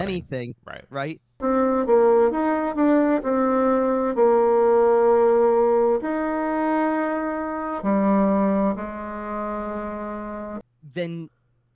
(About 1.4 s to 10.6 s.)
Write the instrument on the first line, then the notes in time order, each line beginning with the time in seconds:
bassoon
1.40 C4
1.86 A#3
2.30 D#4
2.75 D4
3.23 C4
4.15 A#3
6.01 D#4
7.83 G3
8.76 G#3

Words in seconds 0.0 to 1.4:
anything, Right. right?